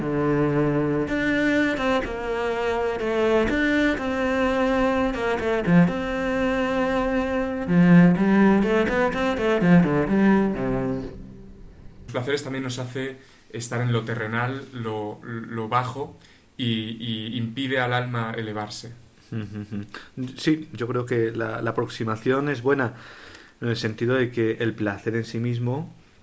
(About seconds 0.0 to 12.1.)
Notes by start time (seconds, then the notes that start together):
0.00 D3
1.08 D4
1.77 C4
2.04 A#3
2.99 A3
3.49 D4
3.97 C4
5.14 A#3
5.39 A3
5.66 F3
5.88 C4
7.67 F3
8.17 G3
8.63 A3
8.88 B3
9.13 C4
9.37 A3
9.61 F3
9.83 D3
10.07 G3
10.54 C3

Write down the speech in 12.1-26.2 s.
placeres también nos hace estar en lo terrenal, lo, lo bajo y, impide al alma elevarse. Sí, yo creo que la, la aproximación es buena en el sentido de que el placer en sí mismo